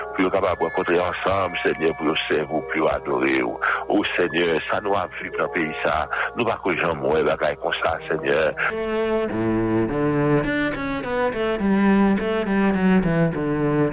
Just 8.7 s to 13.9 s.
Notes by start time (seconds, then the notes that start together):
8.70 A3
9.31 A2
9.88 D3
10.44 D4
10.75 C#4
11.04 B3
11.33 A3
11.59 G3
12.19 A3
12.46 G3
12.74 F#3
13.03 E3
13.35 D3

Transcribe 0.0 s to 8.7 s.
pour capable rencontrer ensemble, Seigneur, pour servir, pour adorer. Oh Seigneur, ça nous a vu dans le pays ça. Nous pas que bagaille comme ça, Seigneur.